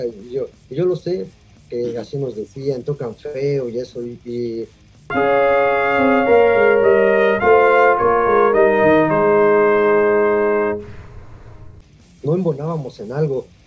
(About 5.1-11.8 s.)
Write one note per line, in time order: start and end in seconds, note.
5.10 5.97 C#4
5.10 6.26 G#4
5.10 7.41 C#5
5.10 6.80 F5
5.97 6.25 C4
6.26 6.54 A#3
6.26 7.39 A#4
6.54 6.81 G#3
6.81 7.38 G3
6.81 7.39 D#5
7.39 7.98 A3
7.39 8.53 F4
7.39 7.97 C5
7.39 7.96 F5
7.97 8.26 A#3
7.97 9.10 A#4
7.97 8.53 C#5
8.26 8.54 G#3
8.53 8.82 G3
8.53 10.79 D#4
8.53 9.09 D#5
8.82 9.09 D#3
9.09 10.79 G#3
9.09 10.81 G#4
9.09 10.79 C5